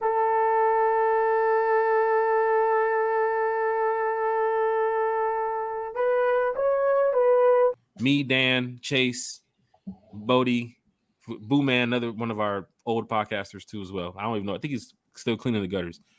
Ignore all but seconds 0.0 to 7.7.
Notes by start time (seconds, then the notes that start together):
0.01 A4
5.95 B4
6.55 C#5
7.13 B4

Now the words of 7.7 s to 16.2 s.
Me, Dan, Chase, Bodie, Boo Man, another one of our old podcasters too, as well. I don't even know. I think he's still cleaning the gutters.